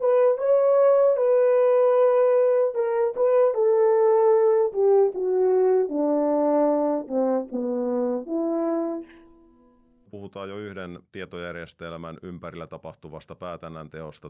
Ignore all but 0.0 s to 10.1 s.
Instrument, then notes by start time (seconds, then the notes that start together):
horn
0.00 B4
0.38 C#5
1.16 B4
2.74 A#4
3.16 B4
3.54 A4
4.73 G4
5.14 F#4
5.89 D4
7.07 C4
7.51 B3
8.26 E4